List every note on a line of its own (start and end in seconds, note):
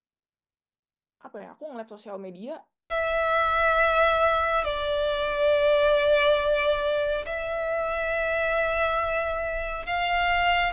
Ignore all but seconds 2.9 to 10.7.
2.90 4.64 E5
4.64 7.25 D5
7.25 9.86 E5
9.86 10.72 F5